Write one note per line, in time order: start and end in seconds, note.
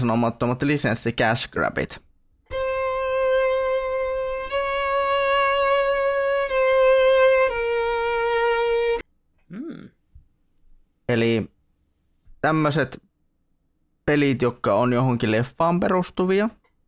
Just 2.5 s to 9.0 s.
2.51 4.50 C5
4.50 6.49 C#5
6.49 7.49 C5
7.49 8.99 A#4